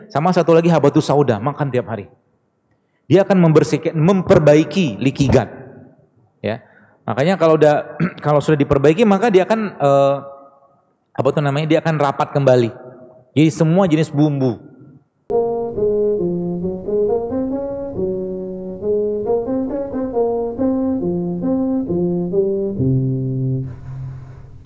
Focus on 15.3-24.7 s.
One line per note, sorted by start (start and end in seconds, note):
15.30 15.74 A#3
15.76 16.18 G#3
16.18 16.61 F3
16.61 16.83 F#3
16.86 17.08 G#3
17.08 17.30 A#3
17.30 17.50 C4
17.50 17.94 C#4
17.95 18.81 F#3
18.81 19.25 G#3
19.25 19.46 A#3
19.46 19.68 C4
19.69 19.91 C#4
19.92 20.12 C4
20.12 20.56 A#3
20.58 21.01 C4
21.01 21.41 F3
21.41 21.85 C4
21.88 22.31 F3
22.31 22.75 G3
22.78 23.65 C3